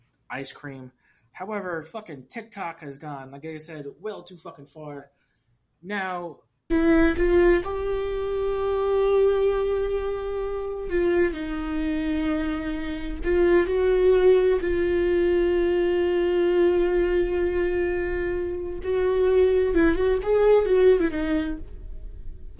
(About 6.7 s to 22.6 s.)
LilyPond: \new Staff \with { instrumentName = "viola" } { \time 4/4 \tempo 4 = 129 e'4 f'4 g'2~ | g'1~ | g'4 f'4 dis'2~ | dis'2 f'4 fis'4~ |
fis'4 f'2.~ | f'1~ | f'2 fis'2 | e'8 fis'8 gis'4 fis'8. e'16 dis'4 | }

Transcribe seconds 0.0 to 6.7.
ice cream. However, fucking TikTok has gone, like I said, well too fucking far. Now,